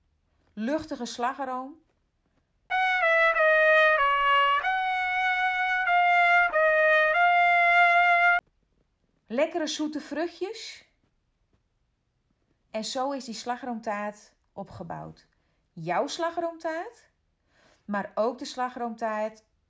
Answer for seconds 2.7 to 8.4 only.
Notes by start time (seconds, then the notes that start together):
2.70 F#5
3.01 E5
3.34 D#5
3.97 C#5
4.62 F#5
5.86 F5
6.52 D#5
7.13 F5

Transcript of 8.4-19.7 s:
lekkere zoete vruchtjes. En zo is die slagroomtaart opgebouwd. Jouw slagroomtaart, maar ook de slagroomtaart